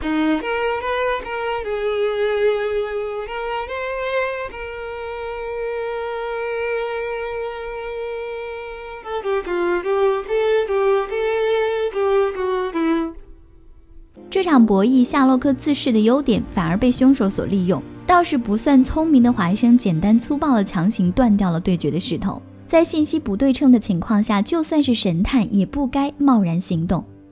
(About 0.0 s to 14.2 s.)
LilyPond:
\new Staff \with { instrumentName = "violin" } { \time 4/4 \tempo 4 = 146 dis'4 ais'4 b'4 ais'4 | gis'1 | ais'4 c''2 ais'4~ | ais'1~ |
ais'1~ | ais'2 a'8 g'8 f'4 | g'4 a'4 g'4 a'4~ | a'4 g'4 fis'4 e'4 | }